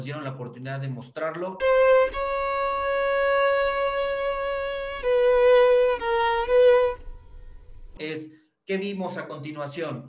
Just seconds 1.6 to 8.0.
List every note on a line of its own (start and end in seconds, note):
1.60 2.09 C5
2.13 5.02 C#5
5.02 5.99 B4
5.99 6.47 A#4
6.47 6.96 B4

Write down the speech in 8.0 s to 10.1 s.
Es ¿Qué vimos a continuación?